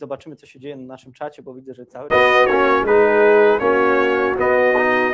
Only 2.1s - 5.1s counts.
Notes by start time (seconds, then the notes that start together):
2.10 B3 F#4 D#5
2.46 A#3 C#4 C#5
2.82 G#3 D#4 G#4 B4
3.59 A#3 C#4 F#4 C#5
4.36 B3 D#5
4.76 D#4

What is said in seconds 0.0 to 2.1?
zobaczymy, co się dzieje na naszym czacie, bo widzę, że cały